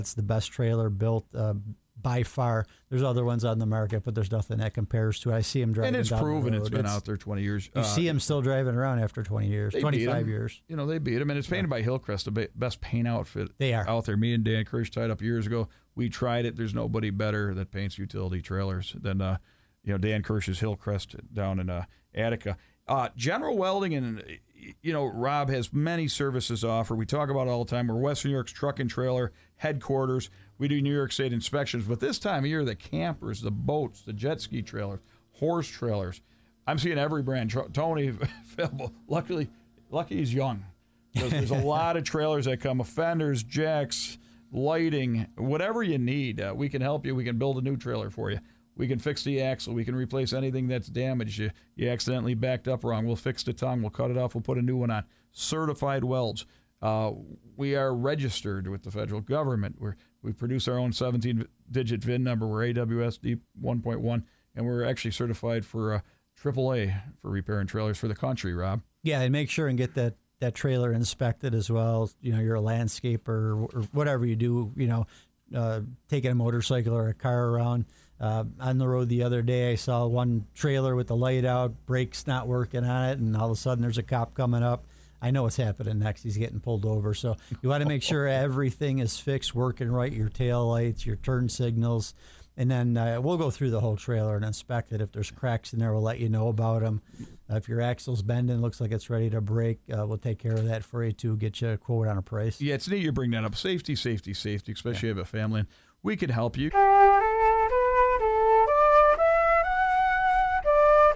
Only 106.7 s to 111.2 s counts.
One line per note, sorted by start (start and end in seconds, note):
106.73 107.20 G4
107.20 107.69 A4
107.70 108.19 B4
108.19 108.66 A4
108.66 109.16 D5
109.17 109.63 E5
109.63 110.61 F#5
110.64 111.13 D5